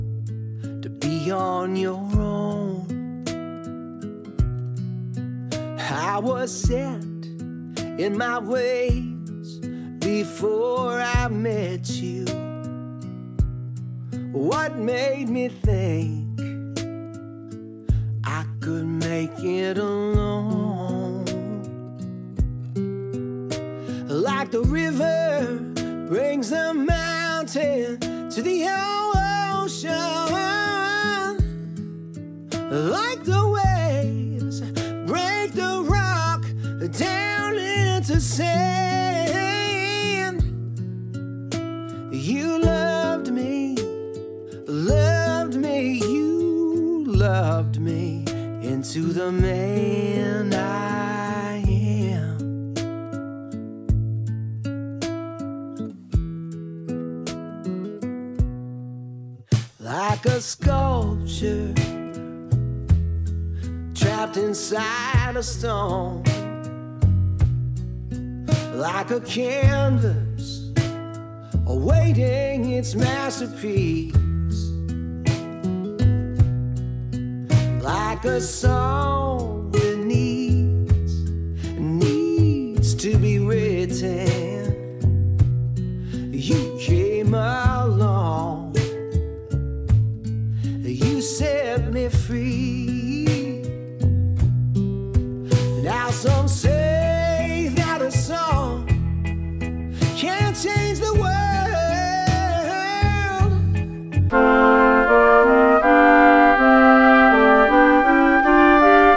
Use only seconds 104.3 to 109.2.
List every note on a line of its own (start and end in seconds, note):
104.30 105.05 A3
104.30 105.06 C4
104.30 105.80 F4
104.30 105.07 C5
105.07 105.80 A#3
105.07 105.42 A#3
105.07 105.44 D5
105.42 105.79 C4
105.42 105.82 D#5
105.80 106.55 B3
105.80 106.56 D4
105.80 108.43 G4
105.80 106.57 F5
106.56 107.67 C4
106.56 107.30 C4
106.56 107.32 E5
107.30 107.68 A3
107.30 107.69 D5
107.67 108.01 B3
107.67 108.03 D4
107.67 108.80 G5
108.01 108.39 C#4
108.01 108.41 E4
108.43 109.16 D4
108.43 108.80 F4
108.43 109.16 D5
108.80 109.16 G4
108.80 109.16 F5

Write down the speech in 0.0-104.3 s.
on your own. I was set in my ways before I met you. What made me think? I could make it alone. Like the river brings the mountain to the ocean. Like the waves break the rock down into sand. You loved me loved me, you loved me into the man I am. Like a sculpture trapped inside a stone, like a canvas awaiting its masterpiece. Like a song that needs, needs to be written. You came along